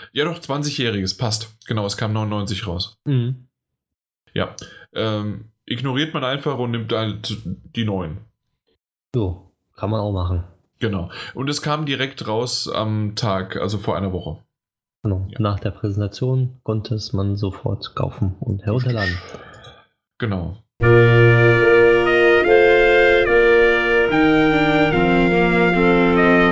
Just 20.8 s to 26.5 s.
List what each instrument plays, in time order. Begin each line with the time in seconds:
20.80 tuba A#2, viola F4, clarinet A#4, trumpet D5
21.60 tuba A#3
22.05 trumpet D#5
22.44 tuba A3, clarinet C5, trumpet F5
23.25 tuba A#3, clarinet A#4, trumpet D5
24.09 tuba D#3, viola D#4, trumpet G5
24.51 viola D4
24.91 tuba F3, viola C4, trumpet F5
25.31 viola A#3
25.73 viola C4, clarinet A4
26.16 trumpet D#5